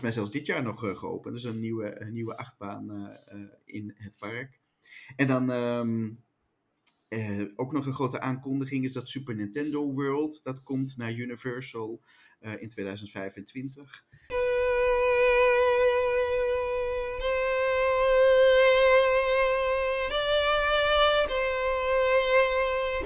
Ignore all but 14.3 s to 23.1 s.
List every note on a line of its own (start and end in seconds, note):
14.30 17.19 B4
17.19 20.10 C5
20.10 21.27 D5
21.28 23.03 C5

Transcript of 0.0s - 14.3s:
mij zelfs dit jaar nog geopend. Dus een nieuwe, een nieuwe achtbaan eh, eh, in het park. En dan ehm, eh, ook nog een grote aankondiging is dat Super Nintendo World. Dat komt naar Universal eh, in 2025.